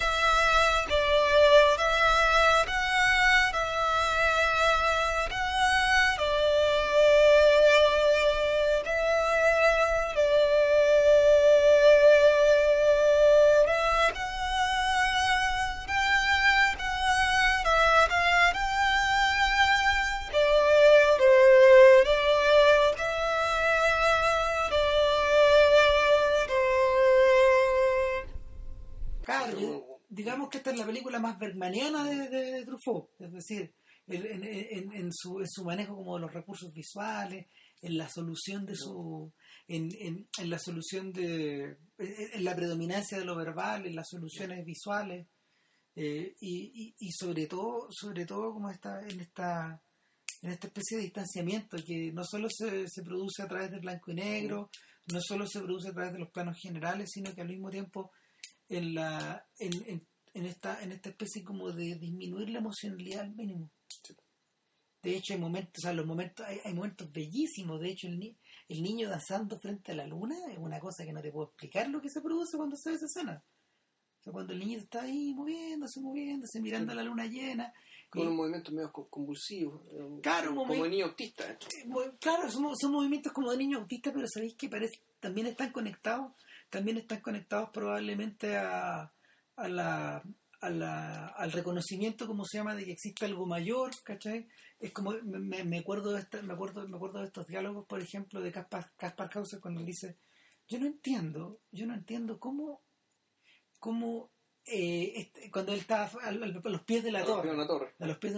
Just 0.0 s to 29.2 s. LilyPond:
\new Staff \with { instrumentName = "violin" } { \time 4/4 \tempo 4 = 68 e''4 d''4 e''4 fis''4 | e''2 fis''4 d''4~ | d''2 e''4. d''8~ | d''2.~ d''8 e''8 |
fis''2 g''4 fis''4 | e''8 f''8 g''2 d''4 | c''4 d''4 e''2 | d''2 c''2 | }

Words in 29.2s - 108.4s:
Claro, digamos que esta es la película más bergmaniana de, de, Truffaut, es decir, en, en, en, su, en su manejo como de los recursos visuales, en la solución de su en, en, en, la solución de en la predominancia de lo verbal en las soluciones visuales eh, y, y, y, sobre todo sobre todo como está en esta en esta especie de distanciamiento que no solo se, se, produce a través del blanco y negro, no solo se produce a través de los planos generales, sino que al mismo tiempo en la en, en, esta en esta especie como de disminuir la emocionalidad al mínimo. De hecho, hay momentos, o sea, los momentos, hay, momentos bellísimos. De hecho, el, el niño danzando frente a la luna es una cosa que no te puedo explicar lo que se produce cuando se ve esa escena. O sea, cuando el niño está ahí moviéndose, moviéndose, mirando a la luna llena, con un movimiento medio convulsivo. Claro, como de niño autista. Eh, claro, son, son, movimientos como de niño autista, pero sabéis que parece, también están conectados, también están conectados probablemente a, a la, a la, al reconocimiento, como se llama, de que existe algo mayor, ¿cachai? Es como, me, me acuerdo de me acuerdo, me acuerdo de estos diálogos, por ejemplo, de Caspar, Caspar Hauser cuando dice, yo no entiendo, yo no entiendo cómo, cómo eh, este, cuando él está a, los pies de la torre, a los pies de